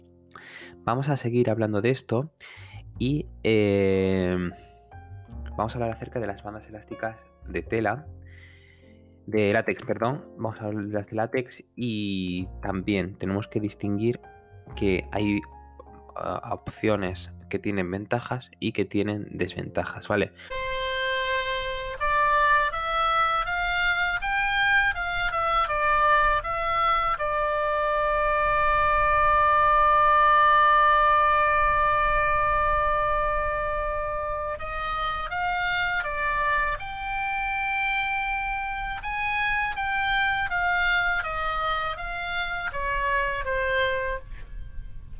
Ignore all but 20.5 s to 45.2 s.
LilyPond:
\new Staff \with { instrumentName = "oboe" } { \time 4/4 \tempo 4 = 81 c''2 d''4 e''4 | f''4 g''4 f''8 e''8 d''4 | e''4 d''2.~ | d''1~ |
d''2. dis''4 | f''4 d''4 g''2~ | g''4 gis''4 g''4 f''4 | dis''4 f''4 cis''4 c''4 | }